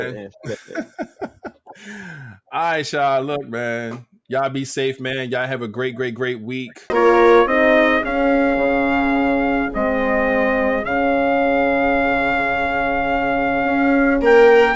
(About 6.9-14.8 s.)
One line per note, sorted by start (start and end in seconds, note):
6.90 7.45 A#3
6.90 7.47 F4
6.90 7.47 A#4
6.90 7.47 C#5
7.45 8.01 C4
7.45 8.03 D#4
7.45 14.19 G#4
7.45 8.03 D#5
8.04 8.57 C#4
8.04 9.72 C#4
8.04 9.72 F5
8.57 9.69 C#3
9.72 10.84 G#3
9.72 10.85 C4
9.72 10.84 D#5
10.84 13.64 C#3
10.84 14.75 C#4
10.84 14.21 F5
13.64 14.20 C#4
14.20 14.75 A#3
14.20 14.75 A#4
14.20 14.75 G5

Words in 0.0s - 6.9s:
put it in, flip it. All right, y'all. Look, man. Y'all be safe, man. Y'all have a great, great, great week.